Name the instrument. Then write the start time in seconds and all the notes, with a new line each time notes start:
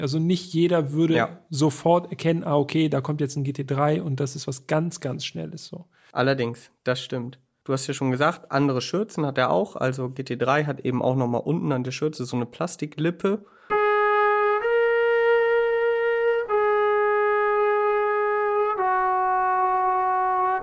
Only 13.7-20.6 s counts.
trombone
13.70 G#4
14.61 A#4
16.49 G#4
18.77 F#4